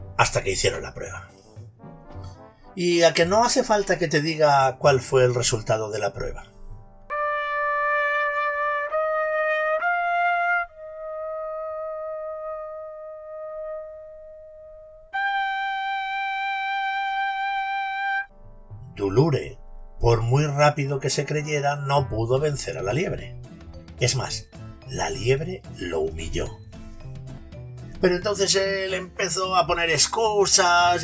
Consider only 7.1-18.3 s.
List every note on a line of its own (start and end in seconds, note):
7.10 8.89 D5
8.90 9.80 D#5
9.80 10.67 F5
10.67 15.12 D#5
15.12 18.26 G5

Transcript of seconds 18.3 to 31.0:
Dulure, por muy rápido que se creyera, no pudo vencer a la liebre. Es más, la liebre lo humilló. Pero entonces él empezó a poner excusas.